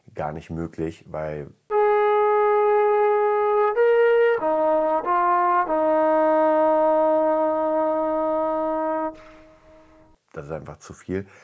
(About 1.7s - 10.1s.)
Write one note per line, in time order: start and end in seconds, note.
1.70 3.75 G#4
3.75 4.38 A#4
4.40 5.03 D#4
5.04 5.66 F4
5.66 9.14 D#4